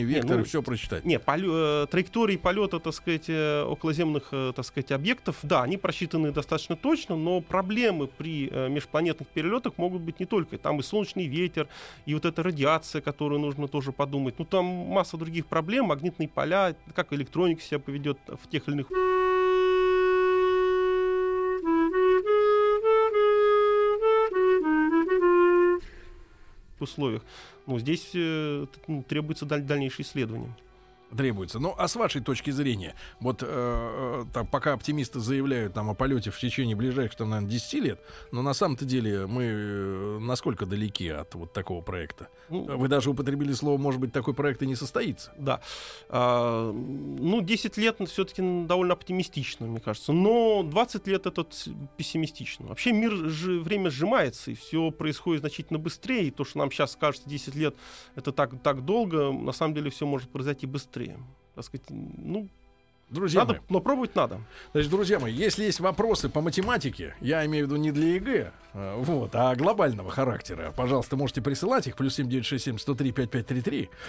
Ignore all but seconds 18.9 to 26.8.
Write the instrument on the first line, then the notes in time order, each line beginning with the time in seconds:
clarinet
18.90 F#4
21.61 E4
21.90 F#4
22.22 G#4
22.81 A4
23.10 G#4
23.99 A4
24.30 F#4
24.60 D#4
24.89 E4
25.06 F#4
25.18 F4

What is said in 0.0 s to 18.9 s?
векторы, ну, все просчитать. Не, полё- э, траектории полета, так сказать, э, околоземных, э, так сказать, объектов, да, они просчитаны достаточно точно, но проблемы при межпланетных перелетах могут быть не только. Там и солнечный ветер, и вот эта радиация, которую нужно тоже подумать. Ну, там масса других проблем, магнитные поля, как электроника себя поведет в тех или иных